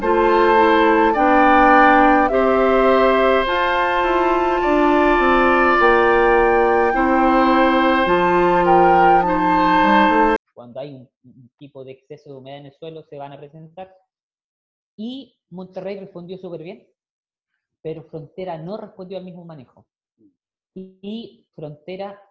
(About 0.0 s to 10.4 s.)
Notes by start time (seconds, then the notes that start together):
0.00 A3 F4 C5 A5
0.56 E4
1.13 B3 D4 D5 G5
2.28 C4 G4 C5 E5
3.46 F4 A5
4.02 E4
4.61 D4 D5
5.18 C4
5.79 A#3 G5
6.92 C4 E4 C5
8.05 F3 F4 A5
8.65 A#4 G5
9.22 D#4 C5 A5
9.83 G3
10.08 A3